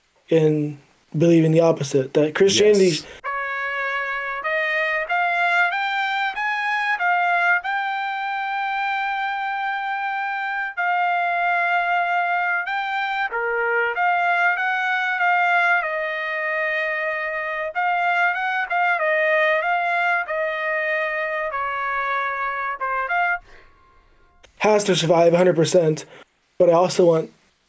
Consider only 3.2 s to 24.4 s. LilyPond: \new Staff \with { instrumentName = "trumpet" } { \time 4/4 \tempo 4 = 95 cis''2 dis''4 f''4 | g''4 gis''4 f''4 g''4~ | g''1 | f''2. g''4 |
ais'4 f''4 fis''4 f''4 | dis''2. f''4 | fis''8 f''8 dis''4 f''4 dis''4~ | dis''4 cis''2 c''8 f''8 | }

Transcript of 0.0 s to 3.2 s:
in believing the opposite? That Christianity Yes.